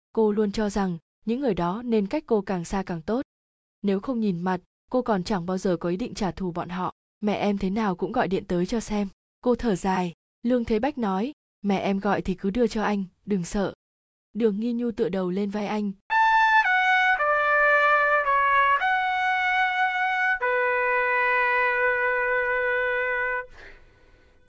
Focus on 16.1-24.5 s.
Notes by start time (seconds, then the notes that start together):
16.10 A5
16.64 F#5
17.18 D5
18.25 C#5
18.80 F#5
20.40 B4